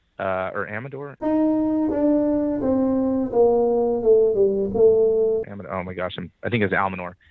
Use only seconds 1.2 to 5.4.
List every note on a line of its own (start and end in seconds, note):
1.21 1.90 D#4
1.90 2.61 D4
2.61 3.32 C4
3.32 4.02 A#3
4.02 4.34 A3
4.34 4.69 G3
4.74 5.43 A3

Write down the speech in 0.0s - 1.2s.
uh, or Amador.